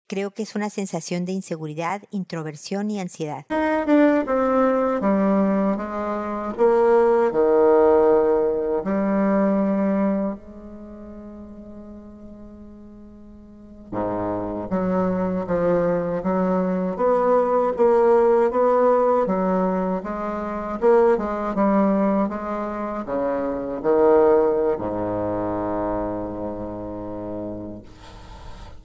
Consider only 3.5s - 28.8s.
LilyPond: \new Staff \with { instrumentName = "bassoon" } { \time 4/4 \tempo 4 = 79 dis'8 d'8 c'4 g4 gis4 | ais4 dis2 g4~ | g4 gis2.~ | gis4.~ gis16 gis,4 fis4 f16~ |
f8. fis4 b4 ais4 b16~ | b8. fis4 gis4 ais8 gis8 g16~ | g8. gis4 cis4 dis4~ dis16 | gis,1 | }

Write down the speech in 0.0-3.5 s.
Creo que es una sensación de inseguridad, introversión y ansiedad.